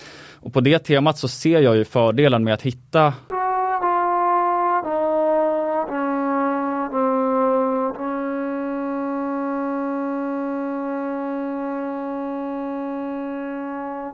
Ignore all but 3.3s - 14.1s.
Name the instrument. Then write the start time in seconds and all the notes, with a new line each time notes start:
trombone
3.30 F#4
3.81 F4
4.83 D#4
5.88 C#4
6.90 C4
7.94 C#4